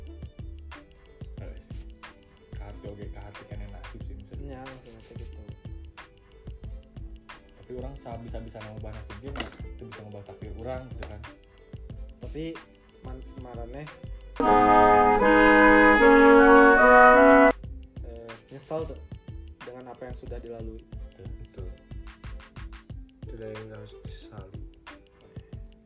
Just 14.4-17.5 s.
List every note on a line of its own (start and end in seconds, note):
14.40 15.20 G#2
14.40 15.18 B3
14.40 15.18 D#4
14.40 15.18 G#4
15.18 15.98 G#3
15.18 15.98 D#4
15.18 16.37 G#4
15.18 15.96 B4
15.98 16.76 A#3
15.98 16.76 C#4
15.98 16.77 C#5
16.37 17.51 F#4
16.76 17.12 B3
16.76 17.51 B3
16.76 17.14 D#5
17.12 17.51 C#4
17.12 17.51 E5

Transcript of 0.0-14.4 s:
Kartu oke nasib sih nya maksudnya teh gitu. Tapi orang sa bisa bisa ngubah nasibnya itu bisa ngubah takdir orang gitu kan. Tapi man, marane